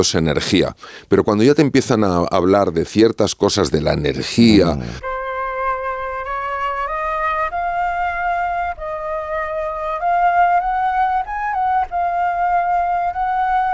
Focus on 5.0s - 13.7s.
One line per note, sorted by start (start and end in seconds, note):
5.01 6.24 C5
6.24 6.87 C#5
6.87 7.49 D#5
7.50 8.75 F5
8.77 9.99 D#5
9.99 10.60 F5
10.60 11.22 F#5
11.26 11.53 G#5
11.53 11.84 F#5
11.90 13.13 F5
13.13 13.74 F#5